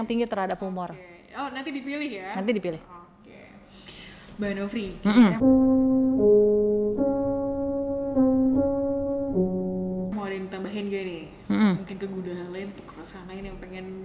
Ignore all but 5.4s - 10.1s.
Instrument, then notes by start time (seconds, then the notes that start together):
tuba
5.40 C4
6.17 G#3
6.97 C#4
8.14 C4
8.54 C#4
9.33 F#3